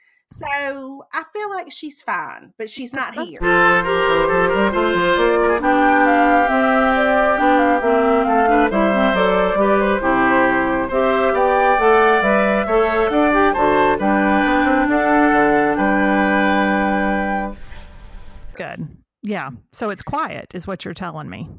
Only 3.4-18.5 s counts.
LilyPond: <<
  \new Staff \with { instrumentName = "flute" } { \time 4/4 \tempo 4 = 136 c''1 | d''4 g''4 f''4 e''4 | d''4 g''8 f''8 e''4 f''4 | e''4 d''4. c''4.~ |
c''4 e''4 g''4 fis''4 | e''2 fis''8 g''8 a''4 | g''2 fis''2 | g''1 | }
  \new Staff \with { instrumentName = "oboe" } { \time 4/4 a'4 ais'4 a'8 ais'8 c''4~ | c''8 ais'16 gis'16 g'2.~ | g'2. a'8 b'8 | c''2 b'4 g'4~ |
g'4 c''4 d''2~ | d''4 cis''4 d''4 c''4 | b'2 a'2 | b'1 | }
  \new Staff \with { instrumentName = "clarinet" } { \time 4/4 f'4 g'2 f'4~ | f'4 d'2 c'4~ | c'4 d'4 c'4. d'8 | e'8 c'8 a'4 g'4 e'4~ |
e'4 g'2 a'4 | b'4 a'4. g'8 fis'4 | d'1~ | d'1 | }
  \new Staff \with { instrumentName = "bassoon" } { \time 4/4 f4. e8 f8 g8 a8 f8 | ais4 b2 c'4~ | c'4 b4 ais4 a4 | g4 fis4 g4 c4~ |
c4 c'4 b4 a4 | g4 a4 d'4 d4 | g4 b8 c'8 d'4 d4 | g1 | }
>>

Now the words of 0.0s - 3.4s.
so I feel like she's fine, but she's not That's here.